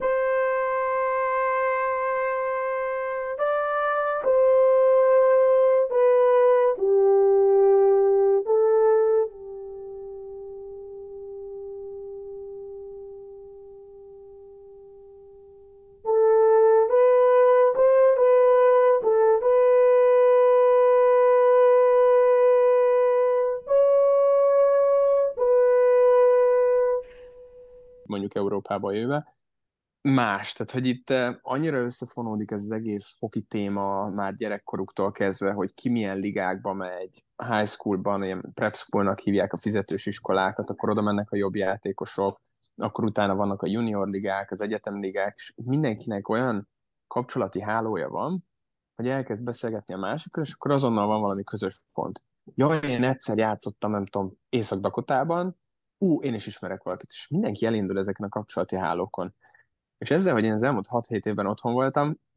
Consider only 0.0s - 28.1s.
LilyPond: \new Staff \with { instrumentName = "horn" } { \time 4/4 \tempo 4 = 71 c''1 | d''4 c''2 b'4 | g'2 a'4 g'4~ | g'1~ |
g'2. a'4 | b'4 c''8 b'4 a'8 b'4~ | b'1 | cis''2 b'2 | }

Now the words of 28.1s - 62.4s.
mondjuk Európába jöve más, tehát hogy itt eh, annyira összefonódik ez az egész hoki téma már gyerekkoruktól kezdve, hogy ki milyen ligákba megy, high schoolban, ilyen prep schoolnak hívják a fizetős iskolákat, akkor oda mennek a jobb játékosok, akkor utána vannak a junior ligák, az egyetemligák, és mindenkinek olyan kapcsolati hálója van, hogy elkezd beszélgetni a másikkal, és akkor azonnal van valami közös pont. Jaj, én egyszer játszottam, nem tudom, Észak-Dakotában, ú, én is ismerek valakit, és mindenki elindul ezeken a kapcsolati hálókon. És ezzel, hogy én az elmúlt 6-7 évben otthon voltam,